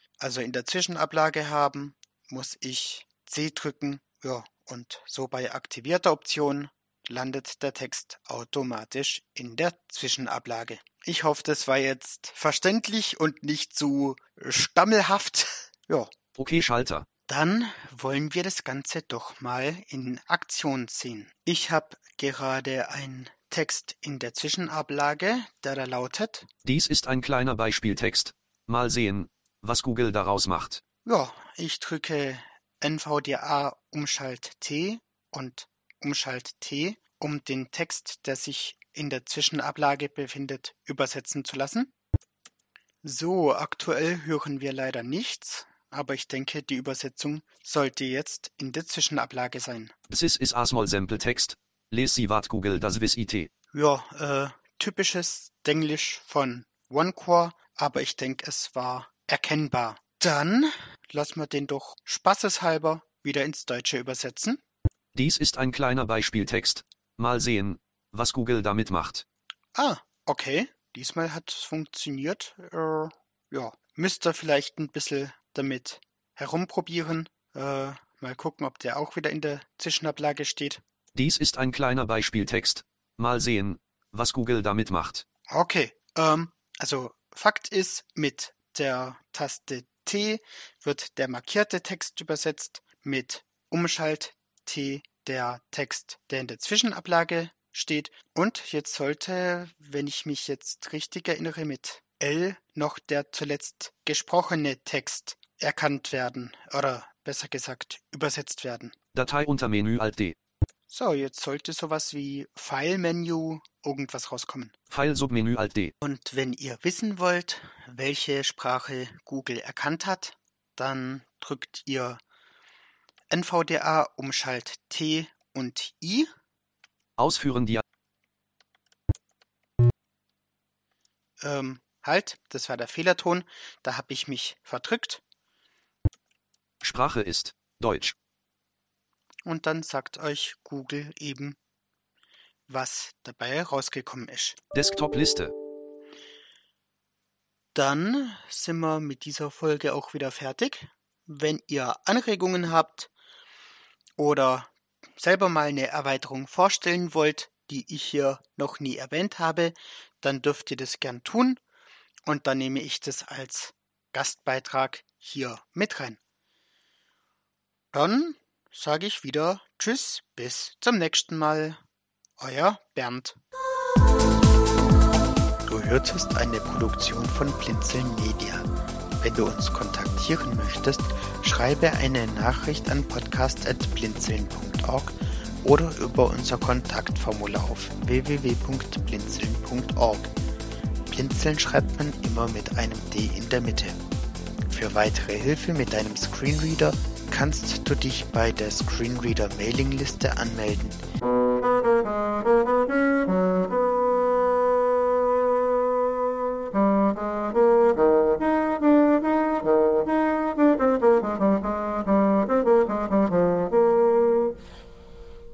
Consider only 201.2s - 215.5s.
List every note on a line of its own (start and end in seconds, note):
201.21 201.61 B2
201.61 201.82 B3
201.82 202.03 A#3
202.04 202.43 G#3
202.43 202.64 A#3
202.64 202.85 B3
202.87 203.26 C#4
203.26 203.68 F#3
203.69 206.71 B3
206.72 207.14 G3
207.15 207.53 G#3
207.53 207.95 A#3
207.95 208.37 D#3
208.39 208.80 D#4
208.80 209.21 D4
209.21 209.63 D#4
209.63 210.04 D#3
210.05 210.56 D#4
210.56 210.77 D4
210.78 210.99 C4
211.00 211.21 A#3
211.21 211.38 G#3
211.38 211.59 G3
211.62 212.04 G#3
212.05 212.47 G3
212.47 212.64 C4
212.64 212.85 A#3
212.88 213.08 G#3
213.09 213.29 G3
213.29 213.70 F3
213.70 214.53 A#3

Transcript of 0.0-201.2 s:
also in der Zwischenablage haben, muss ich C drücken. Ja, und so bei aktivierter Option landet der Text automatisch in der Zwischenablage. Ich hoffe, das war jetzt verständlich und nicht zu stammelhaft. Ja. Okay, Schalter. Dann wollen wir das Ganze doch mal in Aktion sehen. Ich habe gerade einen Text in der Zwischenablage, der da lautet. Dies ist ein kleiner Beispieltext. Mal sehen, was Google daraus macht. Ja, ich drücke NVDA Umschalt T und Umschalt T, um den Text, der sich in der Zwischenablage befindet, übersetzen zu lassen. So, aktuell hören wir leider nichts, aber ich denke, die Übersetzung sollte jetzt in der Zwischenablage sein. This is a small sample text. Les sie wat Google das wis it. Ja, äh, typisches Denglisch von OneCore, aber ich denke, es war erkennbar. Dann lassen wir den doch spaßeshalber wieder ins Deutsche übersetzen. Dies ist ein kleiner Beispieltext. Mal sehen, was Google damit macht. Ah, okay. Diesmal hat es funktioniert. Äh, ja, müsst ihr vielleicht ein bisschen damit herumprobieren. Äh, mal gucken, ob der auch wieder in der Zwischenablage steht. Dies ist ein kleiner Beispieltext. Mal sehen, was Google damit macht. Okay, ähm, also Fakt ist, mit der Taste T wird der markierte Text übersetzt, mit Umschalt T der Text, der in der Zwischenablage steht. Und jetzt sollte, wenn ich mich jetzt richtig erinnere, mit L noch der zuletzt gesprochene Text erkannt werden oder besser gesagt übersetzt werden. Datei unter Menü Alt D. So, jetzt sollte sowas wie File-Menü irgendwas rauskommen. File Submenü Alt D. Und wenn ihr wissen wollt, welche Sprache Google erkannt hat, dann drückt ihr NVDA Umschalt T und I. Ausführen die Ähm, halt, das war der Fehlerton. Da habe ich mich verdrückt. Sprache ist Deutsch. Und dann sagt euch Google eben, was dabei rausgekommen ist. Desktop-Liste. Dann sind wir mit dieser Folge auch wieder fertig. Wenn ihr Anregungen habt oder selber mal eine Erweiterung vorstellen wollt, die ich hier noch nie erwähnt habe, dann dürft ihr das gern tun und dann nehme ich das als Gastbeitrag hier mit rein. Dann sage ich wieder Tschüss, bis zum nächsten Mal. Euer Bernd. Du hörtest eine Produktion von Blinzeln Media. Wenn du uns kontaktieren möchtest, schreibe eine Nachricht an podcast.blinzeln.org oder über unser Kontaktformular auf www.blinzeln.org. Blinzeln schreibt man immer mit einem D in der Mitte. Für weitere Hilfe mit deinem Screenreader kannst du dich bei der Screenreader Mailingliste anmelden.